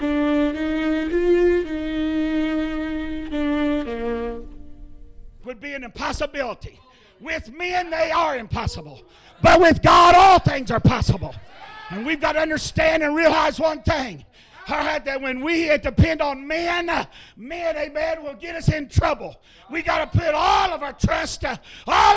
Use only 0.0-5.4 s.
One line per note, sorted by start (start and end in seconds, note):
0.00 0.54 D4
0.54 1.09 D#4
1.10 1.64 F4
1.64 3.31 D#4
3.31 3.85 D4
3.85 4.41 A#3